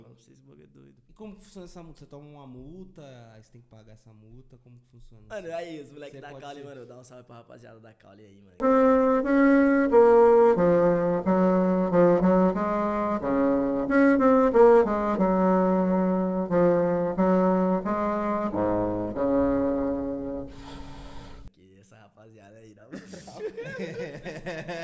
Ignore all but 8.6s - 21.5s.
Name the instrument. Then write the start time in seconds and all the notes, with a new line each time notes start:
bassoon
8.60 C4
9.23 C#4
9.91 A#3
10.55 F3
11.25 F#3
11.91 F3
12.21 F#3
12.54 G#3
13.20 C#3
13.88 C#4
14.18 C4
14.53 A#3
14.84 G#3
15.17 F#3
16.49 F3
17.16 F#3
17.84 G#3
18.52 G#2
19.14 C#3